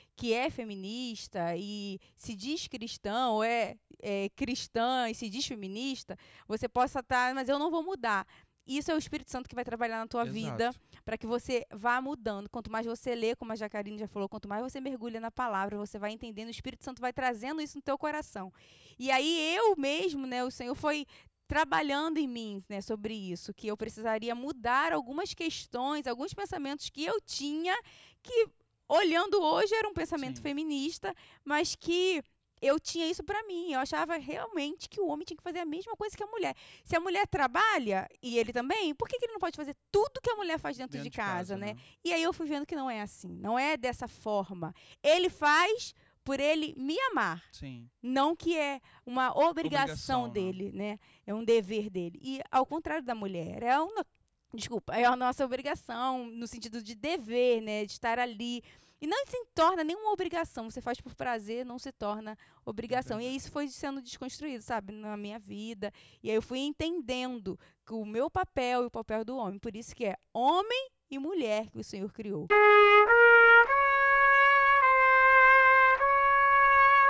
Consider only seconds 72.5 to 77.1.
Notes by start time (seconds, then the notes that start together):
72.50 G#4
73.07 A#4
73.67 C#5
74.81 C5
75.98 C#5